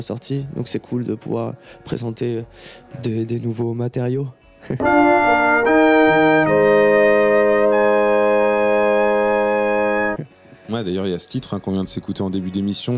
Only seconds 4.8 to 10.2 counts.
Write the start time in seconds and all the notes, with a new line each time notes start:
4.80 D4 F4 F5
5.24 A#3 A#4
5.65 D#4 G5
6.07 D#3
6.45 G#3 C5 D#5
7.71 G#5